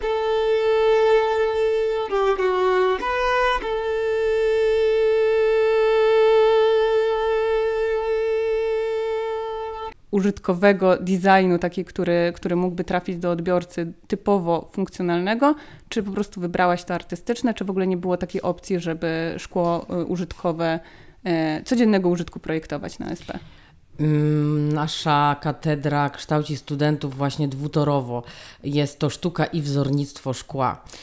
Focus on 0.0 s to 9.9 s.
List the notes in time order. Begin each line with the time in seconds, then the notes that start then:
0.01 A4
2.09 G4
2.38 F#4
3.00 B4
3.62 A4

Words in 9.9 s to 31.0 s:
użytkowego designu, taki, który, który mógłby trafić do odbiorcy typowo funkcjonalnego, czy po prostu wybrałaś to artystyczne, czy w ogóle nie było takiej opcji, żeby szkło e, użytkowe codziennego użytku projektować na SP? Mm, nasza katedra kształci studentów właśnie dwutorowo. Jest to sztuka i wzornictwo szkła,